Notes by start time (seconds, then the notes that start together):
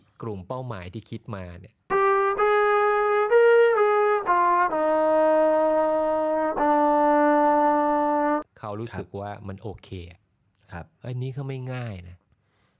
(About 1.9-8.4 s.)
1.90 G4
2.38 G#4
3.30 A#4
3.76 G#4
4.26 F4
4.70 D#4
6.58 D4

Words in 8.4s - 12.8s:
เขารู้สึกว่ามันโอเคอะครับอันนี้ก็ไม่ง่ายนะอืม